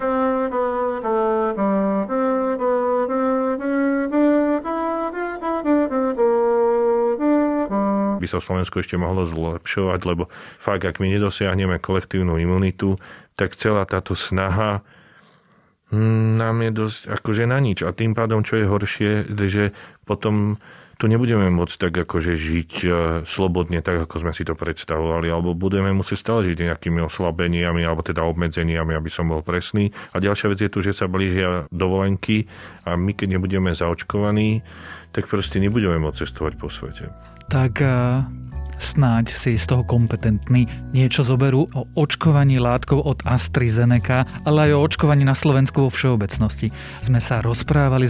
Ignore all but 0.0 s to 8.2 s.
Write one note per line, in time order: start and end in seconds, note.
0.00 0.50 C4
0.50 1.01 B3
1.02 1.54 A3
1.55 2.07 G3
2.07 2.58 C4
2.58 3.07 B3
3.07 3.58 C4
3.58 4.09 C#4
4.09 4.61 D4
4.64 5.12 E4
5.12 5.38 F4
5.41 5.63 E4
5.63 5.89 D4
5.89 6.14 C4
6.15 7.17 A#3
7.17 7.69 D4
7.69 8.19 G3